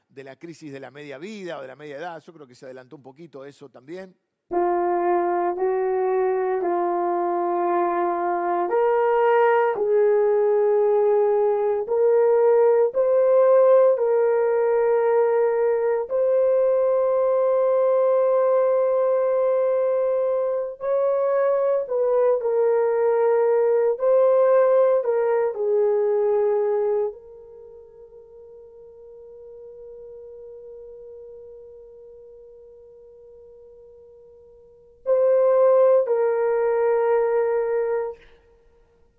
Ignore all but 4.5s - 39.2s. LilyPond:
\new Staff \with { instrumentName = "horn" } { \time 4/4 \tempo 4 = 57 f'4 fis'4 f'2 | ais'4 gis'2 ais'4 | c''4 ais'2 c''4~ | c''2.~ c''8 cis''8~ |
cis''8 b'8 ais'4. c''4 ais'8 | gis'4. ais'2~ ais'8~ | ais'1~ | ais'4 c''4 ais'2 | }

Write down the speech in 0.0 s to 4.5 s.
de la crisis de la media vida o de la media edad. Yo creo que se adelantó un poquito eso también.